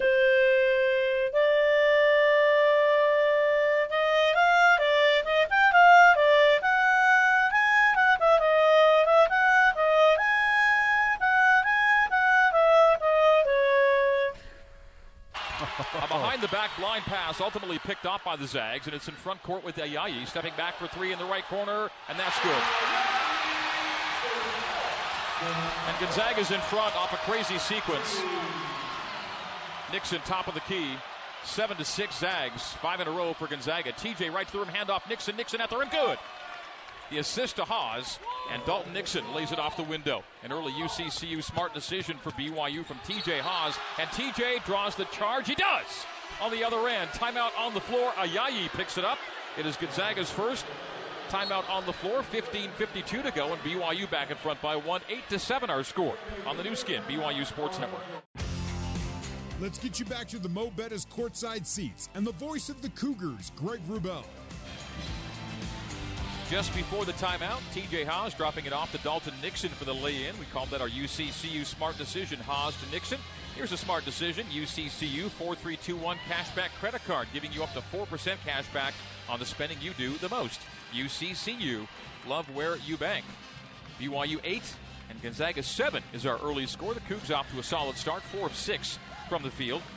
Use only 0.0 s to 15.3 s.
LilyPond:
\new Staff \with { instrumentName = "clarinet" } { \time 4/4 \tempo 4 = 134 c''2. d''4~ | d''1~ | d''8. dis''4 f''4 d''4 dis''16~ | dis''16 g''8 f''4 d''4 fis''4~ fis''16~ |
fis''8. gis''4 fis''8 e''8 dis''4~ dis''16~ | dis''16 e''8 fis''4 dis''4 gis''4~ gis''16~ | gis''4 fis''4 gis''4 fis''4 | e''4 dis''4 cis''2 | }